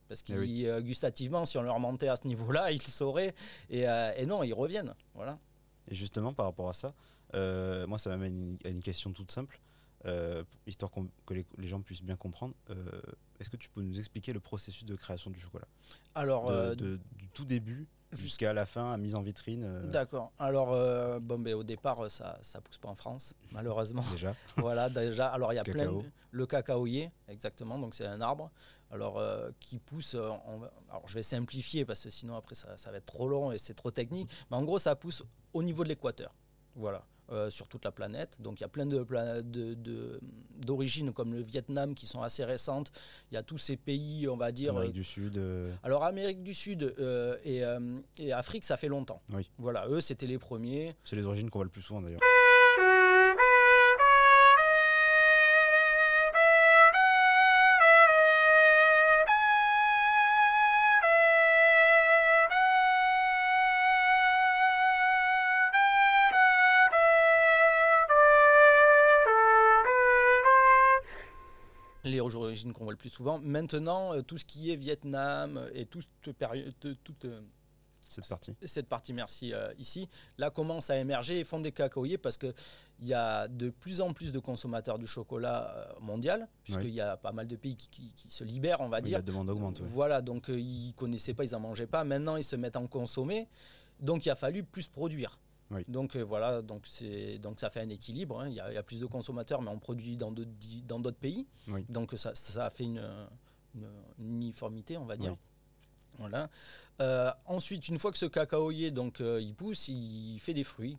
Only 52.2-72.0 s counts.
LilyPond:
\new Staff \with { instrumentName = "trumpet" } { \time 4/4 \tempo 4 = 102 b'4 fis'4 b'4 cis''4 | dis''2. e''4 | fis''4. e''8 dis''2 | gis''2. e''4~ |
e''4. fis''2~ fis''8~ | fis''2. g''4 | fis''4 e''2 d''4~ | d''4 a'4 b'4 c''4 | }